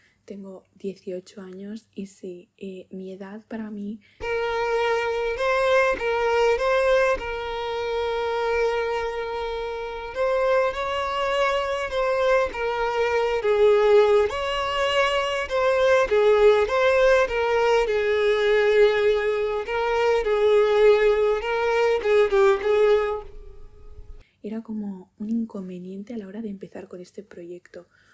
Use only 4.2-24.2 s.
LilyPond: \new Staff \with { instrumentName = "violin" } { \time 4/4 \tempo 4 = 101 ais'2 c''4 ais'4 | c''4 ais'2.~ | ais'2 c''4 cis''4~ | cis''4 c''4 ais'4. gis'8~ |
gis'4 cis''2 c''4 | gis'4 c''4 ais'4 gis'4~ | gis'2 ais'4 gis'4~ | gis'4 ais'4 gis'8 g'8 gis'4 | }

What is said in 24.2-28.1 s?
era como un inconveniente a la hora de empezar con este proyecto.